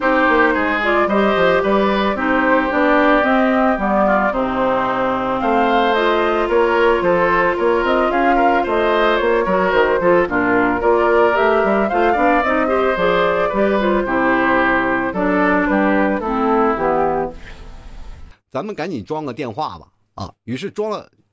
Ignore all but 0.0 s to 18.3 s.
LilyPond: <<
  \new Staff \with { instrumentName = "flute" } { \time 4/4 \tempo 4 = 111 c''4. d''8 dis''4 d''4 | c''4 d''4 dis''4 d''4 | c''2 f''4 dis''4 | cis''4 c''4 cis''8 dis''8 f''4 |
dis''4 cis''4 c''4 ais'4 | d''4 e''4 f''4 dis''4 | d''4. c''2~ c''8 | d''4 b'4 a'4 g'4 | }
  \new Staff \with { instrumentName = "oboe" } { \time 4/4 g'4 gis'4 c''4 b'4 | g'2.~ g'8 f'8 | dis'2 c''2 | ais'4 a'4 ais'4 gis'8 ais'8 |
c''4. ais'4 a'8 f'4 | ais'2 c''8 d''4 c''8~ | c''4 b'4 g'2 | a'4 g'4 e'2 | }
  \new Staff \with { instrumentName = "clarinet" } { \time 4/4 dis'4. f'8 g'2 | dis'4 d'4 c'4 b4 | c'2. f'4~ | f'1~ |
f'4. fis'4 f'8 d'4 | f'4 g'4 f'8 d'8 dis'8 g'8 | gis'4 g'8 f'8 e'2 | d'2 c'4 b4 | }
  \new Staff \with { instrumentName = "bassoon" } { \time 4/4 c'8 ais8 gis4 g8 f8 g4 | c'4 b4 c'4 g4 | c2 a2 | ais4 f4 ais8 c'8 cis'4 |
a4 ais8 fis8 dis8 f8 ais,4 | ais4 a8 g8 a8 b8 c'4 | f4 g4 c2 | fis4 g4 a4 e4 | }
>>